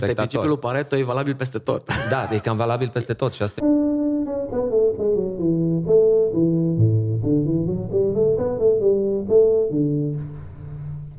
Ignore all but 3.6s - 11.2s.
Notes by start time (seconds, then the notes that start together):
3.60 D4
4.25 C#4
4.52 B3
4.70 A3
4.97 G#3
5.15 F#3
5.38 E3
5.86 A3
6.33 E3
6.77 A2
7.23 D3
7.45 E3
7.66 F#3
7.91 G3
8.14 A3
8.37 B3
8.59 A3
8.80 G3
9.28 A3
9.70 D3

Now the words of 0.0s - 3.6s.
spectatori. Asta e principiul Pareto, e valabil peste tot. Da, e cam valabil peste tot și asta